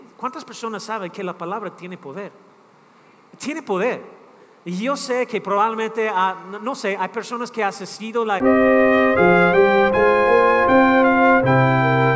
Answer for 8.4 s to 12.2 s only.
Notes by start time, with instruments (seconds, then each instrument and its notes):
8.40 tuba C4, trombone G4, horn C5, trumpet D#5
9.15 tuba F3, trombone G#4, trumpet F5
9.51 tuba G3, trombone G4, trumpet G5
9.92 tuba G#3, trombone F4, trumpet G#5
10.27 tuba A#3
10.67 tuba C4, trumpet G5
11.04 trumpet F5
11.43 tuba C3, trombone E4, trumpet G5
11.81 horn A#4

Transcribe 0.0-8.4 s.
¿Cuántas personas saben que la palabra tiene poder? Tiene poder. Y yo sé que probablemente, ah, no sé, hay personas que han asistido a la